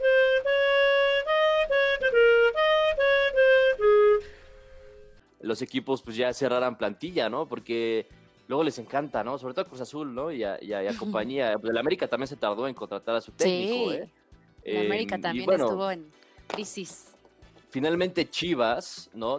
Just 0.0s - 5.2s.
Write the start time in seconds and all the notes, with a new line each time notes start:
0.00 C5
0.44 C#5
1.25 D#5
1.69 C#5
2.01 C5
2.12 A#4
2.54 D#5
2.96 C#5
3.33 C5
3.78 G#4